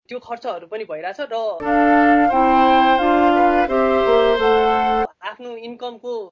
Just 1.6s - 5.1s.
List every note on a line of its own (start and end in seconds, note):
1.60 2.29 D4
1.60 2.30 D4
1.60 2.28 A4
1.60 2.31 F5
2.28 2.98 C4
2.28 2.98 E4
2.28 3.32 C5
2.28 2.98 G5
2.98 3.67 D4
2.98 3.67 F4
2.98 3.67 F5
3.35 3.68 B4
3.67 4.02 C4
3.67 4.36 G4
3.67 5.05 C5
3.67 4.37 E5
4.05 4.38 A#3
4.36 5.05 A3
4.36 5.05 A4
4.36 5.05 F#5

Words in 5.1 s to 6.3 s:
आफ्नो इन्कमको